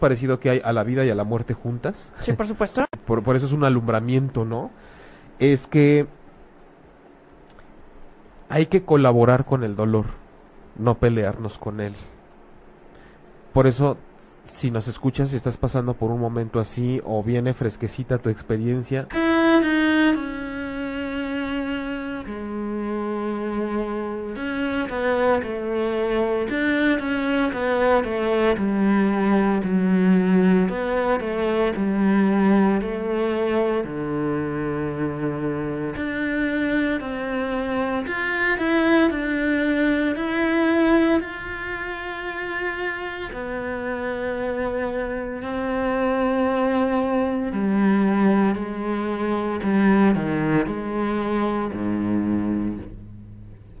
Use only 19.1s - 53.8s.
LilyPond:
\new Staff \with { instrumentName = "cello" } { \time 4/4 \tempo 4 = 57 e'8 dis'8 cis'2 gis4~ | gis4 cis'8 b8 a4 d'8 cis'8 | b8 a8 g4 fis4 b8 a8 | g4 a4 d2 |
d'4 c'4 f'8 e'8 d'4 | e'4 f'2 b4~ | b4 c'2 g4 | gis4 g8 dis8 gis4 gis,4 | }